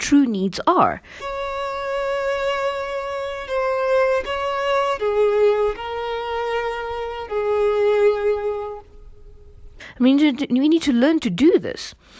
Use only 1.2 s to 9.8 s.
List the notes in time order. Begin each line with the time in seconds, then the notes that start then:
1.20 C#5
3.47 C5
4.25 C#5
4.99 G#4
5.76 A#4
7.28 G#4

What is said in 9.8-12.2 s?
I mean, we need to learn to do this.